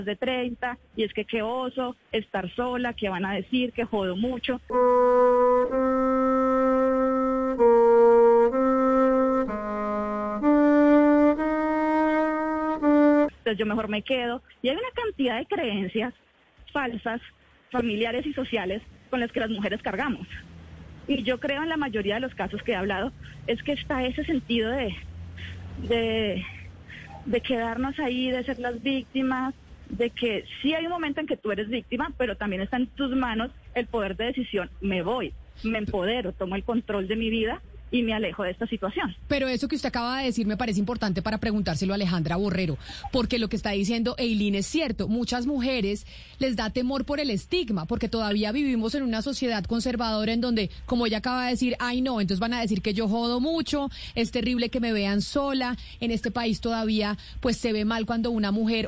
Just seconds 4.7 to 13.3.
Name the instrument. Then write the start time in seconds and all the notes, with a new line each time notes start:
bassoon
4.70 B3
5.69 C4
7.57 A#3
8.50 C4
9.47 G#3
10.40 D4
11.36 D#4
12.80 D4